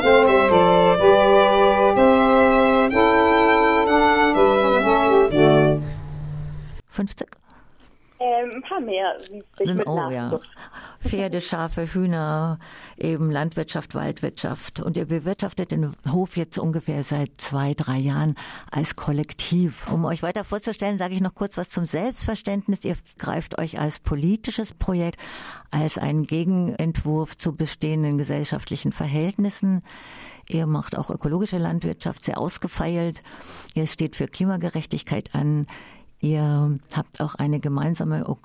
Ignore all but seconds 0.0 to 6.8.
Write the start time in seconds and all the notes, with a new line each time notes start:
0.00 A3 C4 C5 F5
0.27 G3 E5
0.48 F3 A4 D5
0.97 G3 G4 B4
1.94 C4 C5 E5
2.89 C#4 E4 A4 G5
3.86 D4 F#5
4.34 G3 B4 E5
4.59 C#4
4.72 B3
4.80 A3 C#4 A4
5.06 G4
5.30 D3 A3 F#4 D5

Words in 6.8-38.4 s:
50? Ähm, ein paar mehr. Mit oh ja. Pferde, Schafe, Hühner, eben Landwirtschaft, Waldwirtschaft. Und ihr bewirtschaftet den Hof jetzt ungefähr seit zwei, drei Jahren als Kollektiv. Um euch weiter vorzustellen, sage ich noch kurz was zum Selbstverständnis. Ihr greift euch als politisches Projekt, als einen Gegenentwurf zu bestehenden gesellschaftlichen Verhältnissen. Ihr macht auch ökologische Landwirtschaft sehr ausgefeilt. Ihr steht für Klimagerechtigkeit an. Ihr habt auch eine gemeinsame